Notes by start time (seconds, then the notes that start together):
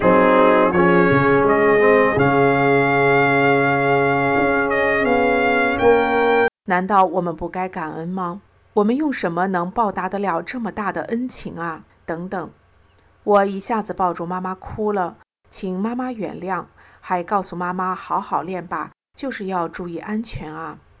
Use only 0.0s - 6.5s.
0.00 F#3 C4 D#4 G#4
0.72 F3 C#4 G#4 C#5
1.11 C#3
1.43 G#3 D#5
1.79 C4
2.16 C#3 C#4 F5
4.37 C#4
4.70 D#5
5.04 B3 F5
5.78 A#3 A#4 G5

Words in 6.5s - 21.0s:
难道我们不该感恩吗？我们用什么能报答得了这么大的恩情啊？等等，我一下子抱住妈妈哭了，请妈妈原谅，还告诉妈妈好好练吧，就是要注意安全啊。